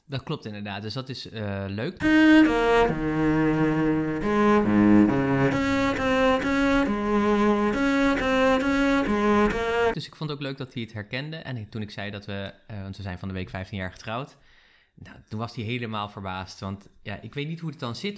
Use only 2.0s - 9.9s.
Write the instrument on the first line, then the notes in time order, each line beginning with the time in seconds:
cello
2.01 D#4
2.45 A#3
2.89 D#3
4.22 G#3
4.64 G#2
5.08 C#3
5.52 C#4
5.97 C4
6.42 C#4
6.86 G#3
7.73 C#4
8.19 C4
8.60 C#4
9.06 G#3
9.51 A#3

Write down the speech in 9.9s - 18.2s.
Dus ik vond het ook leuk dat hij het herkende. En toen ik zei dat we, uh, want we zijn van de week 15 jaar getrouwd. Nou, toen was hij helemaal verbaasd. Want ja, ik weet niet hoe het dan zit.